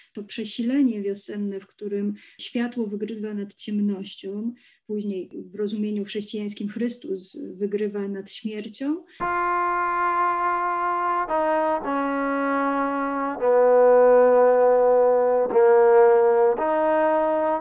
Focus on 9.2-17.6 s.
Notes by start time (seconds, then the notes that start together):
9.20 F4
11.28 D#4
11.84 C#4
13.39 B3
15.51 A#3
16.57 D#4